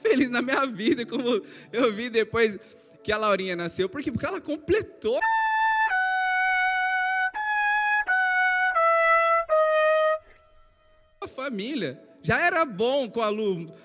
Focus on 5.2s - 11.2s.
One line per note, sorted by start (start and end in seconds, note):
5.20 5.89 A5
5.89 7.32 F#5
7.33 8.05 G#5
8.06 8.74 F#5
8.74 9.45 E5
9.49 10.20 D#5